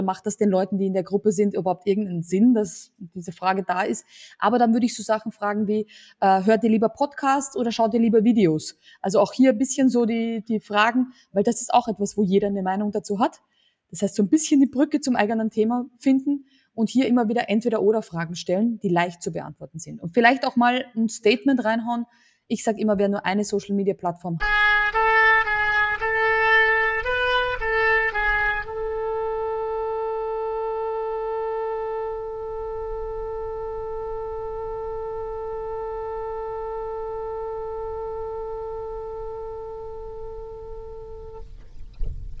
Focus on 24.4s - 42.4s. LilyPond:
\new Staff \with { instrumentName = "oboe" } { \time 4/4 \tempo 4 = 113 gis'4 a'4 gis'4 a'4~ | a'4 b'4 a'4 gis'4 | a'1~ | a'1~ |
a'1~ | a'1~ | a'1~ | a'1 | }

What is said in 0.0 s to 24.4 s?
macht das den Leuten, die in der Gruppe sind, überhaupt irgendeinen Sinn, dass diese Frage da ist. Aber dann würde ich so Sachen fragen wie, äh, hört ihr lieber Podcast oder schaut ihr lieber Videos? Also auch hier ein bisschen so die, die Fragen, weil das ist auch etwas, wo jeder eine Meinung dazu hat. Das heißt, so ein bisschen die Brücke zum eigenen Thema finden und hier immer wieder entweder oder Fragen stellen, die leicht zu beantworten sind. Und vielleicht auch mal ein Statement reinhauen. Ich sage immer, wer nur eine Social-Media-Plattform